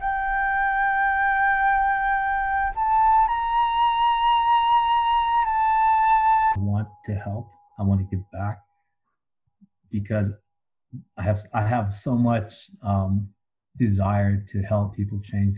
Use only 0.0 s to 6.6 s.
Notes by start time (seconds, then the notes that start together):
0.00 G5
2.75 A5
3.28 A#5
5.45 A5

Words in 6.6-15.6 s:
want to help. I want to give back because I have, I have so much um, desire to help people change